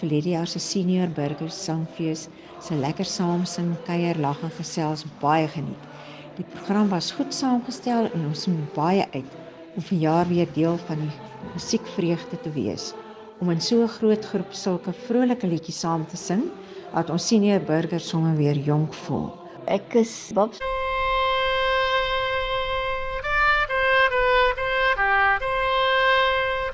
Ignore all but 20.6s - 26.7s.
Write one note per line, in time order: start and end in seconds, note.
20.60 23.22 C5
23.23 23.66 D5
23.68 24.10 C5
24.10 24.54 B4
24.56 24.96 C5
24.96 25.40 G4
25.40 26.71 C5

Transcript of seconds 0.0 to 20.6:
verlede jaar se senior burgers sangfees se lekker saam sing, kuier, lag en gesels baie geniet. Die program was goed saamgestel en ons sien baie uit om vanjaar weer deel van die musiekvreugde te wees. Om in so 'n groot groep sulke vrolike liedjies saam te sing, laat ons senior burgers sommer weer jonk voel. Ek is Babs